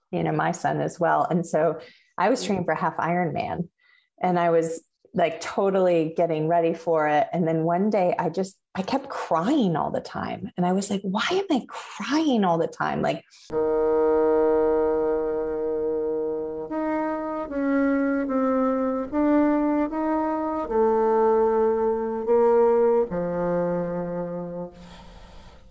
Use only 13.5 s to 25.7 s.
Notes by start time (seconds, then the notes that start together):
13.50 D#3
16.69 D#4
17.49 C#4
18.27 C4
19.11 D4
19.89 D#4
20.68 A3
22.25 A#3
23.10 F3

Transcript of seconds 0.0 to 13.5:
you know, my son as well. And so I was mm. training for half Ironman, and I was like totally getting ready for it. And then one day I just, I kept crying all the time. And I was like, why am I crying all the time? Like,